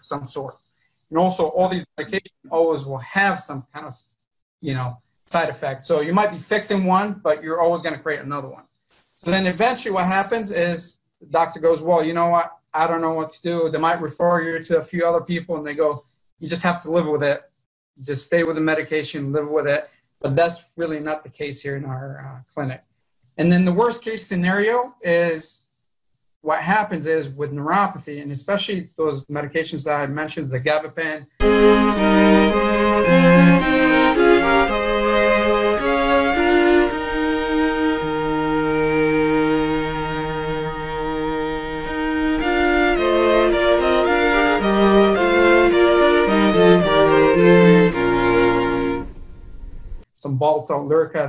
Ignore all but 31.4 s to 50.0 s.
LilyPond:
<<
  \new Staff \with { instrumentName = "violin" } { \time 4/4 \tempo 4 = 109 dis''2. gis''4 | g''4 f''4 dis''2 | f''2 g''2~ | g''1~ |
g''1 | f''4 dis''4 d''8 dis''8 f''4 | dis''4 f''4 d''4 dis''4 | d''8 c''4. ais'2 | }
  \new Staff \with { instrumentName = "violin" } { \time 4/4 gis'4 ais'4 c''2~ | c''8 ais'8 gis'8 ais'8 c''2 | cis''4 ais'2.~ | ais'1~ |
ais'1~ | ais'4 c''4 ais'2~ | ais'4 c''4 ais'4. a'8 | ais'4 a'4 f'2 | }
  \new Staff \with { instrumentName = "viola" } { \time 4/4 c'4 dis'4 gis'4 c'8 cis'8 | dis'4 f'8 g'8 gis'2~ | gis'4 f'4 dis'2~ | dis'1~ |
dis'1 | f'2.~ f'8 g'16 gis'16 | g'4 f'2 dis'8 f'8 | g'4 f'8 dis'8 cis'2 | }
  \new Staff \with { instrumentName = "cello" } { \time 4/4 gis4 g4 gis4 f4 | c'4 cis'4 gis2 | cis'4 d'4 dis'2 | dis1~ |
dis2. dis'4 | d'4 a4 ais8 c'8 d'4 | g4 a4 ais8 d'8 g8 f8 | dis4 f4 ais,2 | }
>>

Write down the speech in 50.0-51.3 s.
Cymbalta, Lyrica,